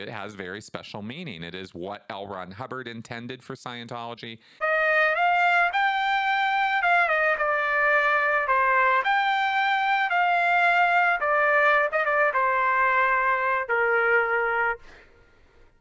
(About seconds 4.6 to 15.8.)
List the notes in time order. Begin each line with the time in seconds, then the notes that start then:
4.60 D#5
5.15 F5
5.73 G5
6.82 F5
7.08 D#5
7.37 D5
8.47 C5
9.04 G5
10.09 F5
11.20 D5
11.92 D#5
12.05 D5
12.33 C5
13.68 A#4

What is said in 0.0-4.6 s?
It has very special meaning. It is what L. Ron Hubbard intended for Scientology,